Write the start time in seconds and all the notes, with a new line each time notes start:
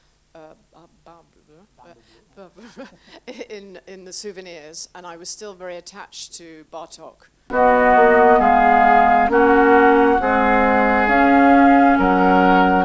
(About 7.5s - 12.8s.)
7.50 B3 F#4 D#5
7.96 A#3
8.39 G#3 G#4 F5
9.28 A#3 C#4 F#4 F#5
10.20 G#3 C4 G#4
11.07 C#4 F5
11.98 F#3 A#4 F#5